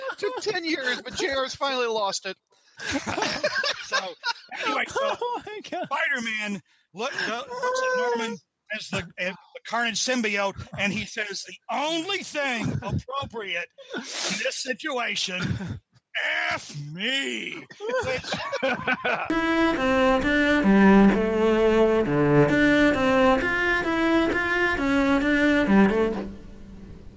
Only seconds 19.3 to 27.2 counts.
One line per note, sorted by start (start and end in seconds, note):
19.30 19.75 E4
19.76 20.22 C4
20.22 20.63 D4
20.63 21.09 G3
21.14 22.05 A3
22.05 22.49 D3
22.49 22.94 D4
22.94 23.39 C4
23.41 23.84 F4
23.84 24.29 E4
24.32 24.78 F4
24.78 25.21 C#4
25.21 25.67 D4
25.67 25.89 G3
25.89 26.12 A3